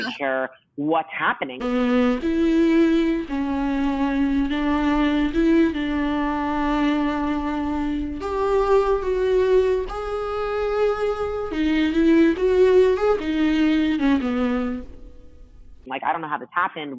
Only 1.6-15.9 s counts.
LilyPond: \new Staff \with { instrumentName = "viola" } { \time 4/4 \tempo 4 = 145 b4. e'2~ e'8 | cis'2. d'4~ | d'4 e'4 d'2~ | d'1 |
g'2 fis'2 | gis'1 | dis'4 e'4 fis'4. gis'8 | dis'2 cis'8 b4. | }